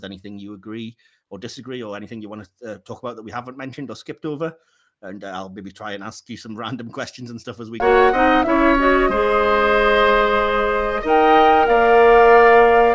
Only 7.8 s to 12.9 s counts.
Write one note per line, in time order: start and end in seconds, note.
7.80 8.12 A#3
7.80 8.12 F#4
7.80 8.12 C#5
7.80 8.42 F#5
8.12 8.44 C4
8.12 8.44 D#4
8.12 8.44 D#5
8.42 9.08 C#4
8.42 8.77 E4
8.42 9.09 C#5
8.42 8.75 E5
8.79 9.11 F#4
8.79 11.04 D#5
9.08 11.02 G#3
9.08 11.03 G#4
9.08 11.01 C5
11.01 11.68 D#4
11.01 12.94 A#4
11.01 11.65 D#5
11.07 11.67 G5
11.67 12.94 A#3
11.67 12.94 D5
11.67 12.94 F5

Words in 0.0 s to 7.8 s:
anything you agree or disagree, or anything you want to uh, talk about that we haven't mentioned or skipped over, and uh, I'll maybe try and ask you some random questions and stuff as we